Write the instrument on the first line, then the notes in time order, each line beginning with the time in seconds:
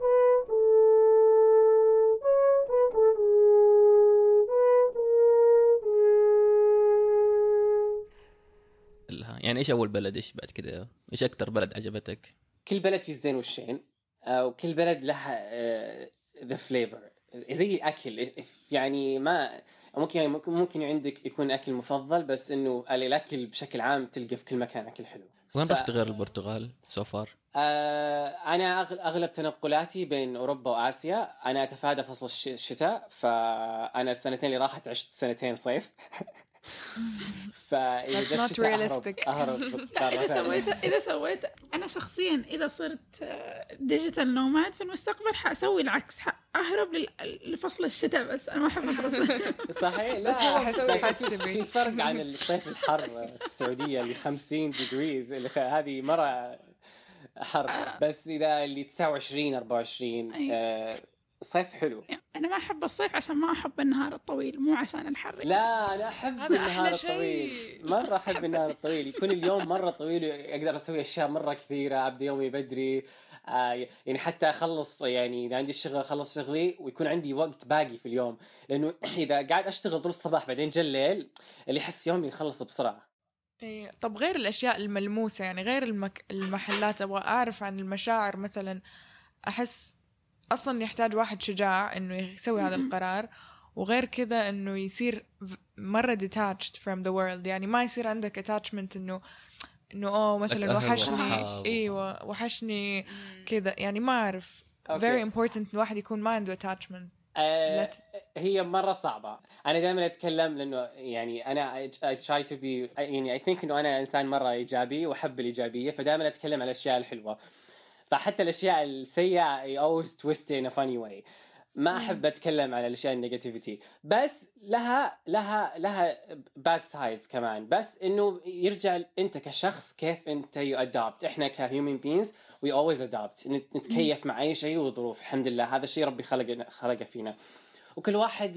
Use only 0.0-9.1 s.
horn
0.00 B4
0.48 A4
2.21 C#5
2.68 B4
2.93 A4
3.14 G#4
4.47 B4
4.95 A#4
5.82 G#4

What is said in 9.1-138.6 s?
لها؟ يعني إيش أول بلد إيش بعد كذا؟ إيش أكثر بلد عجبتك؟ كل بلد فيه الزين والشين آه، وكل بلد لها the flavor زي الأكل. يعني ما ممكن ممكن عندك يكون أكل مفضل بس إنه الأكل بشكل عام تلقى في كل مكان أكل حلو. وين ف- رحت غير البرتغال so far؟ آه أنا أغلب تنقلاتي بين أوروبا وآسيا. أنا أتفادى فصل الش- الشتاء فأنا السنتين اللي راحت عشت سنتين صيف. فإذا جا الشتاء اهرب. أهرب إذا. سويت إذا سويت أنا شخصيا إذا صرت digital nomad في المستقبل حأسوي العكس اهرب لفصل الشتاء بس أنا ما أحب فصل الصيف صحيح لا. في فرق عن الصيف الحر في السعودية اللي 50 degrees اللي خ- هذه مرة حر بس إذا اللي 29 24 أيوة. آه، صيف حلو. أنا ما أحب الصيف عشان ما أحب النهار الطويل مو عشان الحر. لا أنا أحب هذا النهار. الطويل. مرة أحب النهار الطويل. يكون اليوم مرة طويل أقدر أسوي أشياء مرة كثيرة ابدا يومي بدري. آه يعني حتى أخلص يعني إذا عندي الشغل أخلص شغلي ويكون عندي وقت باقي في اليوم. لأنه إذا قاعد أشتغل طول الصباح بعدين جا الليل اللي يحس يومي يخلص بسرعة. إيه. طب غير الأشياء الملموسة يعني غير المك... المحلات أبغى أعرف عن المشاعر مثلا. أحس أصلا يحتاج واحد شجاع إنه يسوي هذا القرار وغير كذا إنه يصير مرة detached from the world. يعني ما يصير عندك attachment إنه إنه أوه لك مثلا وحشني. أيوة وحشني كذا. يعني ما أعرف. أوكي. very important الواحد يكون ما عنده attachment. آه هي مرة صعبة. أنا دائما أتكلم لأنه يعني أنا I try to be يعني I think إنه أنا إنسان مرة إيجابي وأحب الإيجابية فدائما أتكلم عن الأشياء الحلوة. فحتى الأشياء السيئة I always twist it in a funny way. ما أحب أتكلم عن الأشياء ال negativity. بس لها لها لها bad sides كمان. بس إنه يرجع أنت كشخص كيف أنت you adapt إحنا ك human beings we always adapt نتكيف مع أي شيء وظروف. الحمد لله. هذا الشيء ربي خلق خلقه فينا. وكل واحد